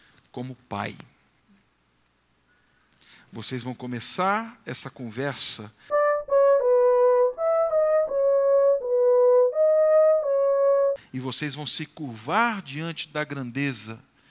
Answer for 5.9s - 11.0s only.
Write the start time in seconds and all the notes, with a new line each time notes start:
5.90 D5
6.28 C#5
6.60 B4
7.37 E5
7.70 D#5
8.08 C#5
8.80 B4
9.52 D#5
10.22 C#5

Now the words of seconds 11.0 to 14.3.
e vocês vão se curvar diante da grandeza,